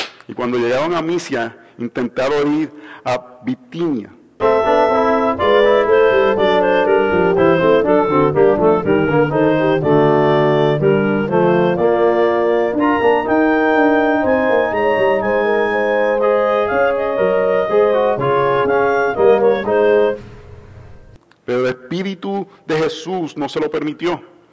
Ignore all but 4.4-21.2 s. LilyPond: <<
  \new Staff \with { instrumentName = "clarinet" } { \time 4/4 \tempo 4 = 122 e''2 d''4 c''4 | d''8 c''8 ais'4 c''4 a'4 | g'8 a'8 ais'4 c''4 d''4~ | d''4 ais'4 c''4 d''4~ |
d''4 ais''4 g''2 | gis''4 ais''4 gis''2 | dis''4 f''8 dis''2~ dis''8 | cis''4 f''4 dis''8 cis''8 c''4 | }
  \new Staff \with { instrumentName = "horn" } { \time 4/4 a'2 b'4 a'4~ | a'4. g'4 e'8 d'8 fis'8 | d'4 g'8 ais'8 a'8 g'8 fis'4~ | fis'4 d'4 f'2~ |
f'4 ais'2. | c''4 cis''4 c''8 ais'8 c''4~ | c''4 cis''2 c''4 | gis'2 ais'4 gis'4 | }
  \new Staff \with { instrumentName = "trombone" } { \time 4/4 c'8 d'8 e'4 f'8 e'4. | d'2 e'8 c'8 d'8 c'8 | ais8 a8 g8 ais8 dis'4 a4~ | a4 g4 a4 ais4~ |
ais4 f'8 d'8 dis'2~ | dis'1 | gis'2 ais'4 gis'8 fis'8 | f'4 cis'4 ais4 dis'4 | }
  \new Staff \with { instrumentName = "tuba" } { \time 4/4 a8 b8 c'4 gis4 a8 g8 | fis4 g8 f8 e8 a8 fis8 d8 | g8 f8 dis8 d8 dis4 d4~ | d4 g4 f4 ais4~ |
ais4 d'8 ais8 dis'4 d'4 | c'8 ais8 gis8 g8 gis2~ | gis4 cis'4 fis4 gis4 | cis4 cis'4 g4 gis4 | }
>>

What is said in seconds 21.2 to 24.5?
pero el Espíritu de Jesús no se lo permitió.